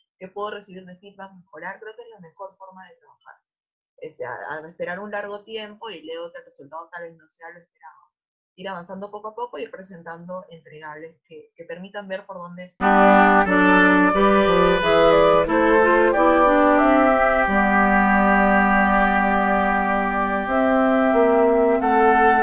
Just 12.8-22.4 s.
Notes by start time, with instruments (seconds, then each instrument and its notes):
12.80 bassoon G3, clarinet B3, oboe D4, flute G4
13.45 bassoon F#3, clarinet D4, oboe A4, flute D5
14.13 bassoon G3, clarinet G4, oboe B4
14.47 bassoon F3
14.81 bassoon E3, clarinet G#4, flute E5
15.11 flute D5
15.44 bassoon A3, clarinet E4, oboe A4
15.50 flute C5
15.82 clarinet F4
16.11 bassoon B3, clarinet E4, oboe G4, flute D5
16.44 clarinet D4
16.77 bassoon C4, flute E5
17.15 clarinet C4
17.46 bassoon G3, clarinet B3, flute D5
20.46 bassoon C4, clarinet C4, flute E5
21.12 bassoon A#3
21.80 bassoon A3, oboe A4, flute F#5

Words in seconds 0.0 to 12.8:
que puedo recibir de feedback, mejorar, creo que es la mejor forma de trabajar. Este, a, esperar un largo tiempo y luego que el resultado tal vez no sea lo esperado. Ir avanzando poco a poco y ir presentando entregables que, que permitan ver por dónde